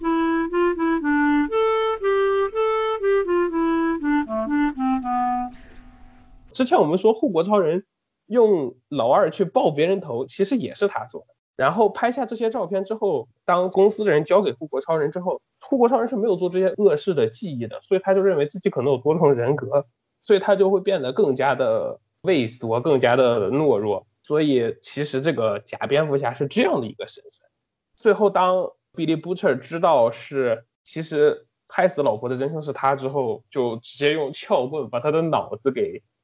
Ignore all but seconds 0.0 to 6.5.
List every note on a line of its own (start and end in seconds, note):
0.00 0.49 E4
0.49 0.74 F4
0.75 1.00 E4
1.00 1.48 D4
1.48 1.98 A4
2.00 2.50 G4
2.52 3.00 A4
3.00 3.25 G4
3.25 3.49 F4
3.49 3.99 E4
3.99 4.24 D4
4.25 4.46 A3
4.46 4.71 D4
4.75 5.00 C4
5.00 5.50 B3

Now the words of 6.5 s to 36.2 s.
之前我们说护国超人用老二去爆别人头，其实也是他做的。然后拍下这些照片之后，当公司的人交给护国超人之后，护国超人是没有做这些恶事的记忆的，所以他就认为自己可能有多重人格，所以他就会变得更加的。畏缩，更加的懦弱，所以其实这个假蝙蝠侠是这样的一个身份。最后，当 Billy Butcher 知道是其实害死老婆的真相是他之后，就直接用撬棍把他的脑子给